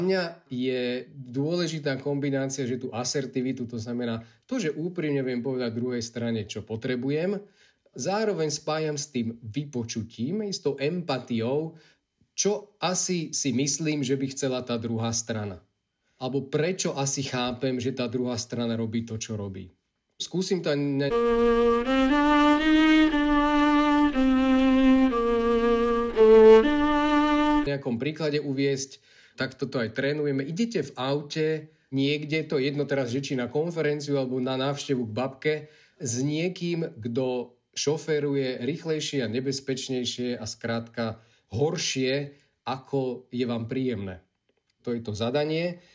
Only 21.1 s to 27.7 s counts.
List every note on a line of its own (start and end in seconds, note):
21.10 21.85 A#3
21.85 22.09 C4
22.09 22.59 D4
22.59 23.09 D#4
23.11 24.12 D4
24.13 25.11 C4
25.11 26.11 A#3
26.16 26.63 A3
26.63 27.64 D4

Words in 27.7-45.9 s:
nejakom príklade uviesť, tak toto aj trénujeme. Idete v aute niekde, to jedno teraz, že či na konferenciu alebo na návštevu k babke, s niekým, kto šoferuje rýchlejšie a nebezpečnejšie a skrátka horšie, ako je vám príjemné. To je to zadanie.